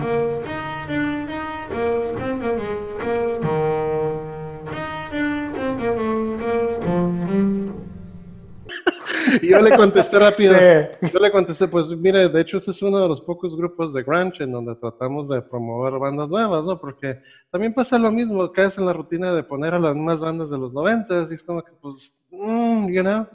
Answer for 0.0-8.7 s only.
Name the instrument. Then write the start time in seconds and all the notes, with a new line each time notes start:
double bass
0.00 A#3
0.45 D#4
0.88 D4
1.28 D#4
1.72 A#3
2.19 C4
2.40 A#3
2.57 G#3
3.02 A#3
3.43 D#3
4.72 D#4
5.11 D4
5.56 C4
5.78 A#3
5.97 A3
6.40 A#3
6.85 F3
7.26 G3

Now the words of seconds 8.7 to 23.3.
y yo le contesté rápido. Yo le contesté, pues mire, de hecho ese es uno de los pocos grupos de grunge en donde tratamos de promover bandas nuevas, ¿no? Porque también pasa lo mismo, caes en la rutina de poner a las mismas bandas de los noventas y es como que, pues, mm, you know.